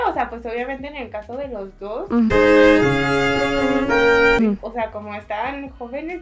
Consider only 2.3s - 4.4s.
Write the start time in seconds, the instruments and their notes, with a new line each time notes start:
2.30 tuba G#3, cello D#4, trumpet G#4, violin C5
2.79 tuba C#3, cello C#4, violin F5
3.36 tuba C#4
3.60 tuba C4
3.87 tuba A#3, trumpet A#4, violin G5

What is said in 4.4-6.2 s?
o sea, como estaban jóvenes,